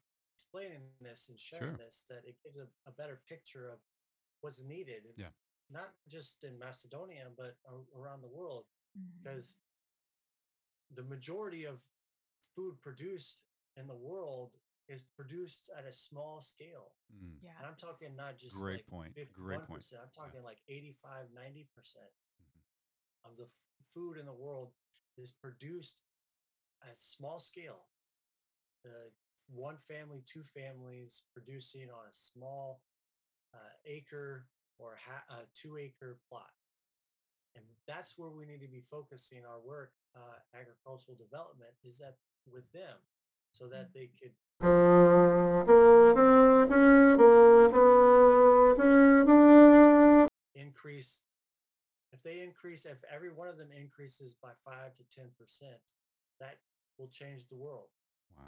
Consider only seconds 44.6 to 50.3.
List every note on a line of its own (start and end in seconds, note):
44.62 45.65 F3
45.66 46.14 A#3
46.14 46.66 C4
46.69 47.17 C#4
47.17 47.69 A#3
47.72 48.75 B3
48.77 49.25 C#4
49.25 50.28 D4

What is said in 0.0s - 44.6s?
explaining this and sharing Sure. this that it gives a, a better picture of what's needed Yeah. not just in macedonia but a- around the world Mhm. because the majority of food produced in the world is produced at a small scale Mm, and i'm talking not just Great like point. Great point. i'm talking like 85 90% Mhm. Of the f- food in the world is produced at small scale. Uh, one family, two families producing on a small uh, acre or ha- a two acre plot. And that's where we need to be focusing our work, uh, agricultural development, is that with them so that they could